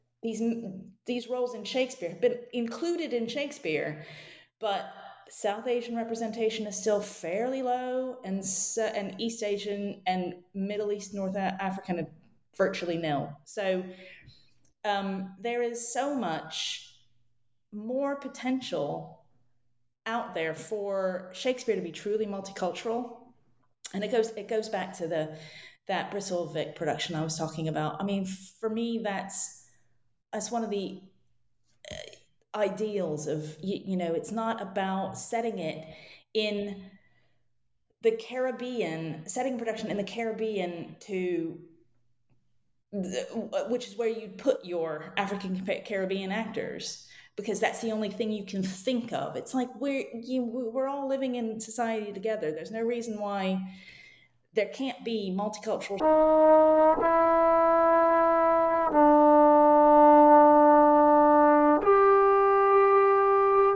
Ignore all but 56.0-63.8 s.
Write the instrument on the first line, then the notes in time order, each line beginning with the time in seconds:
trombone
56.00 D#4
57.00 E4
58.91 D4
61.82 G4